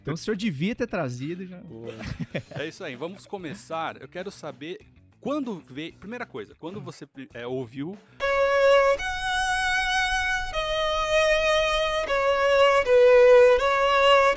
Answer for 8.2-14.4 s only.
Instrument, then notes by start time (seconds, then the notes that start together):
violin
8.20 C#5
8.98 F#5
10.52 D#5
12.07 C#5
12.85 B4
13.58 C#5